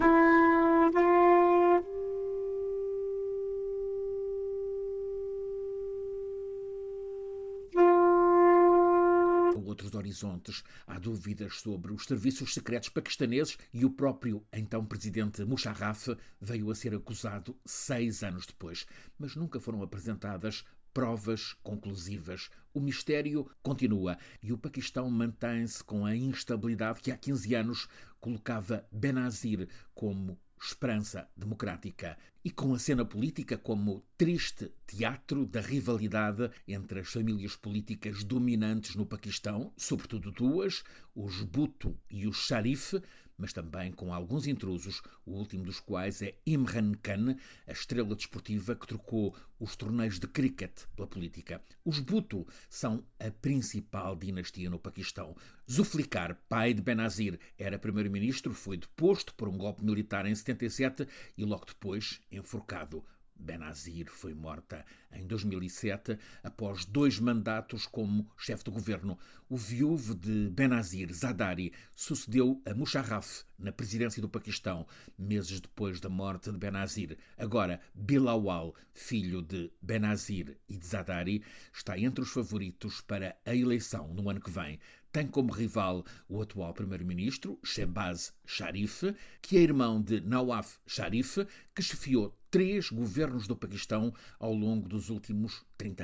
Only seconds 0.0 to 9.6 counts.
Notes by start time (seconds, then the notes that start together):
0.00 E4
0.91 F4
1.79 G4
7.72 F4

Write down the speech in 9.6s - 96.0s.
outros horizontes. Há dúvidas sobre os serviços secretos paquistaneses e o próprio então presidente Musharraf veio a ser acusado seis anos depois. Mas nunca foram apresentadas provas conclusivas. O mistério continua e o Paquistão mantém-se com a instabilidade que há 15 anos colocava Benazir como esperança democrática e com a cena política como triste teatro da rivalidade entre as famílias políticas dominantes no Paquistão, sobretudo duas, os Bhutto e os Sharif, mas também com alguns intrusos, o último dos quais é Imran Khan, a estrela desportiva que trocou os torneios de cricket pela política. Os Bhutto são a principal dinastia no Paquistão. Zulfikar, pai de Benazir, era primeiro-ministro, foi deposto por um golpe militar em 77 e logo depois enforcado. Benazir foi morta em 2007 após dois mandatos como chefe de governo. O viúvo de Benazir, Zadari, sucedeu a Musharraf na presidência do Paquistão, meses depois da morte de Benazir. Agora, Bilawal, filho de Benazir e de Zadari, está entre os favoritos para a eleição no ano que vem. Tem como rival o atual primeiro-ministro, Shehbaz Sharif, que é irmão de Nawaf Sharif, que chefiou três governos do Paquistão ao longo dos últimos 30